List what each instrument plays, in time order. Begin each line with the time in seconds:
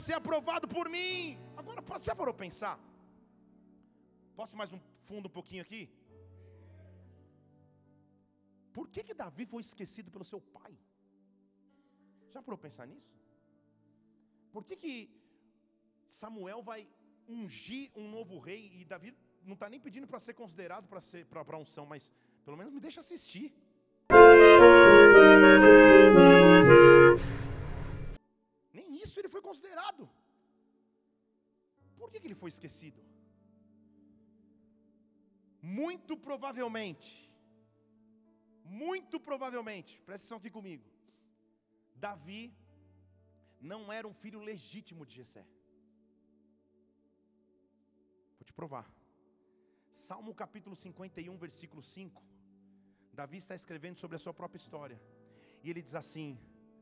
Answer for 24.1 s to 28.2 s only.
24.10 tuba A3, clarinet F4 F5, trumpet C5
24.38 clarinet D#5
24.58 tuba A#3, trumpet A#4, clarinet C#5
24.85 tuba G#3
25.11 tuba G3, clarinet D#4 D#5
25.41 clarinet C#5
25.60 tuba G#3, trumpet G#4, clarinet C5
25.89 tuba G3
26.11 tuba F3, clarinet C#4 C#5
26.38 clarinet D#4
26.62 tuba C#3, clarinet F4 A#4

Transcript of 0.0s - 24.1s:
ser aprovado por mim. Agora, você parou pensar? Posso mais um fundo um pouquinho aqui? Por que, que Davi foi esquecido pelo seu pai? Já parou pensar nisso? Por que, que Samuel vai ungir um novo rei e Davi não está nem pedindo para ser considerado para a unção, mas pelo menos me deixa assistir.